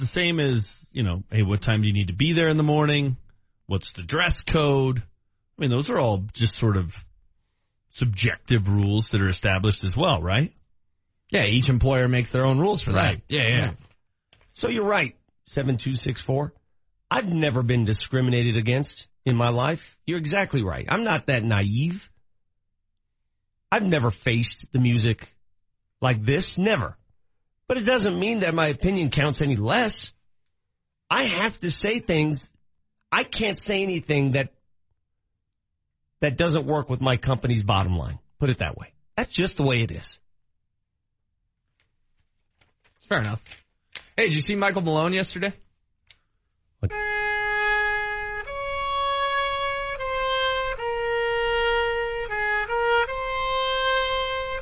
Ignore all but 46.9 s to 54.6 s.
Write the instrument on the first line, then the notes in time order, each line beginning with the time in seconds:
oboe
46.90 G#4
48.46 C#5
49.98 C5
50.77 A#4
52.28 G#4
52.68 A#4
53.07 C5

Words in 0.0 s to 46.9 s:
the same as you know. Hey, what time do you need to be there in the morning? What's the dress code? I mean, those are all just sort of subjective rules that are established as well, right? Yeah. Each employer makes their own rules for that. Right. Yeah. Yeah. So you're right, 7264. I've never been discriminated against in my life. You're exactly right. I'm not that naive. I've never faced the music like this, never. But it doesn't mean that my opinion counts any less. I have to say things. I can't say anything that that doesn't work with my company's bottom line. Put it that way. That's just the way it is. Fair enough. Hey, did you see Michael Malone yesterday? What